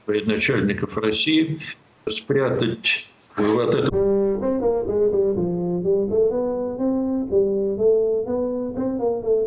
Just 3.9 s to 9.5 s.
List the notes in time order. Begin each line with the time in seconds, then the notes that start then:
3.91 G3
4.41 C4
4.61 A#3
4.87 G#3
5.11 G3
5.36 F3
5.83 G3
6.10 A3
6.30 B3
6.78 C4
7.30 G3
7.77 A3
8.26 B3
8.75 C4
8.99 A#3
9.22 A3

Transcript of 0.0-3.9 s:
военачальников России спрятать вот это